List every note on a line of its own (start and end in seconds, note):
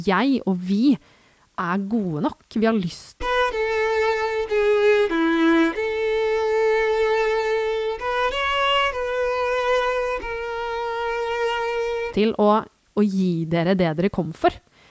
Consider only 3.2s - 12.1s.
3.21 3.51 B4
3.51 4.47 A4
4.49 5.10 G#4
5.10 5.74 E4
5.75 7.98 A4
7.99 8.31 B4
8.31 8.92 C#5
8.92 10.19 B4
10.21 12.12 A#4